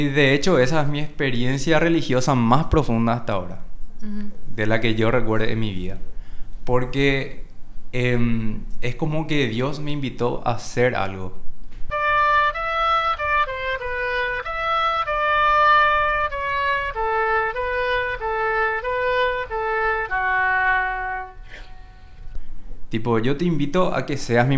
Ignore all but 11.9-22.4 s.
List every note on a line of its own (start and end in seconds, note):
11.90 12.53 D5
12.53 13.16 E5
13.17 13.46 D5
13.46 13.78 C5
13.79 14.43 B4
14.44 15.06 E5
15.06 16.30 D5
16.30 16.93 C#5
16.94 17.54 A4
17.54 18.17 B4
18.20 18.82 A4
18.82 19.46 B4
19.50 20.09 A4
20.09 21.35 F#4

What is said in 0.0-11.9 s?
de hecho esa es mi experiencia religiosa más profunda hasta ahora, de la que yo recuerde en mi vida. Porque em, es como que Dios me invitó a hacer algo.